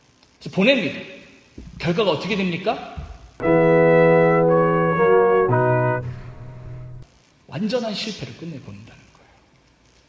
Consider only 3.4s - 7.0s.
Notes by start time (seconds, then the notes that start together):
3.40 E3 B3 G#4 E5
4.48 C#5
4.95 F#3 A#3 F#4
5.47 B2 D#4 B4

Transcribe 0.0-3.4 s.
그래서 보냅니다. 결과가 어떻게 됩니까?